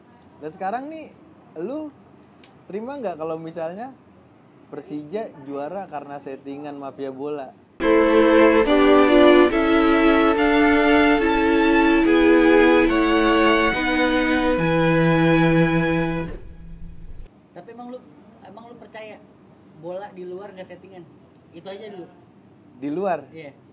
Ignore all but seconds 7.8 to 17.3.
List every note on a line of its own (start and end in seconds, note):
7.80 8.65 A3
7.80 8.64 E4
7.80 8.67 A4
7.80 8.65 C5
8.64 9.49 B3
8.64 9.49 D4
8.64 9.08 G4
8.64 9.51 D5
9.08 9.50 F4
9.49 10.35 C#4
9.49 10.36 E4
9.49 12.03 A4
9.49 10.36 E5
10.35 11.18 D4
10.35 11.20 D4
10.35 11.20 F5
11.18 12.02 C#4
11.18 13.73 E4
11.18 12.04 A5
12.04 12.87 B3
12.04 12.89 G#4
12.04 12.88 G#5
12.87 13.72 A3
12.87 13.73 C#5
12.87 14.57 F#5
13.73 14.57 B3
13.73 14.57 D#4
13.73 16.27 B4
14.57 16.26 E3
14.57 16.27 E4
14.57 16.27 G#5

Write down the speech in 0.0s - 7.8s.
Dan sekarang nih lu terima nggak kalau misalnya Persija juara karena settingan mafia bola?